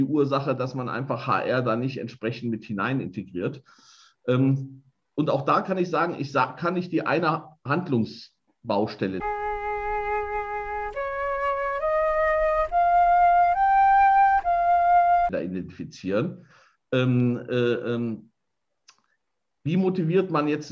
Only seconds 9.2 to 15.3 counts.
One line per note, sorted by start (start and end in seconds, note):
9.20 10.92 G#4
10.94 11.80 C#5
11.80 12.67 D#5
12.70 13.54 F5
13.54 14.41 G5
14.43 15.29 F5